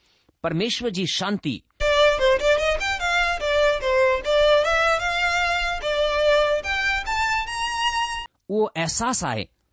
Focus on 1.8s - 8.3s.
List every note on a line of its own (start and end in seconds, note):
1.80 2.18 D5
2.18 2.39 C5
2.39 2.58 D5
2.58 2.78 D#5
2.80 2.99 G5
2.99 3.39 F5
3.40 3.80 D5
3.80 4.21 C5
4.25 4.64 D5
4.64 4.99 E5
4.99 5.79 F5
5.82 6.62 D5
6.63 7.03 G5
7.06 7.46 A5
7.46 8.26 A#5